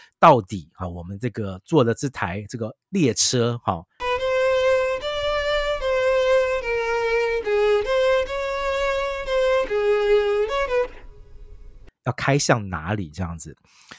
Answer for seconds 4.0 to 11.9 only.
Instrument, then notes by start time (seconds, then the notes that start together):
violin
4.00 B4
4.18 C5
5.01 D5
5.80 C5
6.61 A#4
7.44 G#4
7.85 C5
8.26 C#5
9.25 C5
9.68 G#4
10.48 C#5
10.68 B4